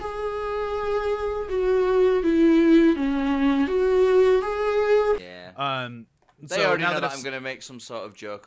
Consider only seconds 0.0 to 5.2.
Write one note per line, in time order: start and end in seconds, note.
0.00 1.48 G#4
1.49 2.23 F#4
2.23 2.95 E4
2.95 3.67 C#4
3.67 4.41 F#4
4.42 5.16 G#4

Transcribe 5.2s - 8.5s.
Yeah. Um, They so already now know that I've I'm going to make some sort of joke